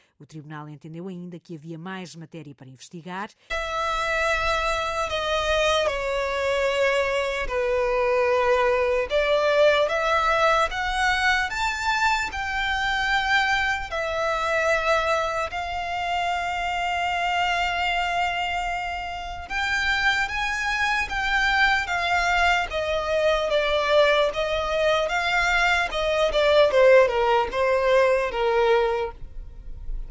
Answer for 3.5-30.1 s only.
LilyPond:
\new Staff \with { instrumentName = "violin" } { \time 4/4 \tempo 4 = 75 e''2 dis''4 cis''4~ | cis''4 b'2 d''4 | e''4 fis''4 a''4 g''4~ | g''4 e''2 f''4~ |
f''1 | g''4 gis''4 g''4 f''4 | dis''4 d''4 dis''4 f''4 | dis''8 d''8 c''8 ais'8 c''4 ais'4 | }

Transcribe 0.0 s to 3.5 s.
O tribunal entendeu ainda que havia mais matéria para investigar